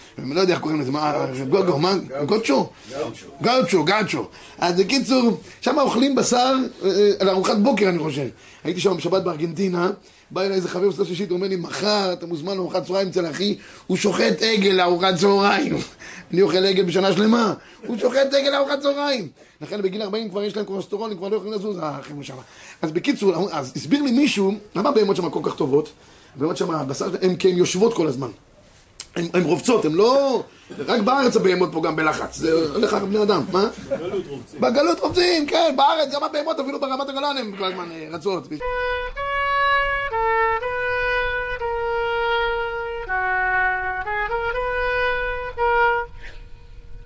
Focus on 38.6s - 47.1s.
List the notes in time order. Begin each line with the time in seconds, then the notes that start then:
38.60 B4
39.15 C#5
40.11 A4
40.61 B4
41.60 A#4
43.07 F#4
44.05 G#4
44.29 A#4
44.53 B4
45.57 A#4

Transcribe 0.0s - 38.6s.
אני לא יודע איך קוראים לזה, מה, גוגו, מה, גוצ'ו? גאוצ'ו, גאוצ'ו. אז בקיצור, שם אוכלים בשר אה, על ארוחת בוקר אני חושב. הייתי שם בשבת בארגנטינה, בא אליי איזה חבר בסוף שישית, אומר לי, מחר אתה מוזמן לארוחת צהריים אצל אחי, הוא שוחט עגל לארוחת צהריים. אני אוכל עגל בשנה שלמה, הוא שוחט עגל לארוחת צהריים. לכן בגיל 40 כבר יש להם קולסטרול, הם כבר לא יכולים לזוז, האחים שם. אז בקיצור, אז הסביר לי מישהו, למה הבהמות שם כל כך טובות? הבהמות שם, הבשר, הן כי הן יושבות כל הזמן. הן רובצות, הן לא... רק בארץ הבהמות פה גם בלחץ, זה הולך רק בני אדם, מה? בגלות רובצים. בגלות רובצים, כן, בארץ גם הבהמות אפילו ברמת הגולן הן כל הזמן אה, רצות, ויש